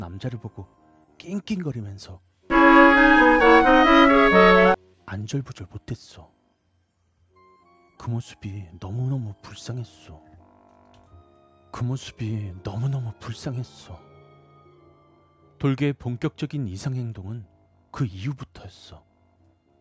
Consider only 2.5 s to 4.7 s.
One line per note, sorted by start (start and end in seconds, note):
2.50 3.17 C#4
2.50 2.93 E4
2.50 3.39 G#4
2.50 2.95 C#5
2.93 3.38 D#4
2.93 3.40 G#5
3.17 3.39 B3
3.39 3.62 A#3
3.39 3.63 E4
3.39 3.61 C#5
3.39 3.84 F#5
3.63 3.84 C4
3.63 3.85 D#4
3.63 4.08 D#5
3.84 4.29 C#4
3.84 4.07 E4
3.84 4.29 E5
4.08 4.31 G#4
4.08 4.74 C#5
4.31 4.74 F#3
4.31 4.74 A4
4.31 4.53 D#5
4.54 4.65 E5
4.65 4.74 F#5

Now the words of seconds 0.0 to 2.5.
남자를 보고 낑낑거리면서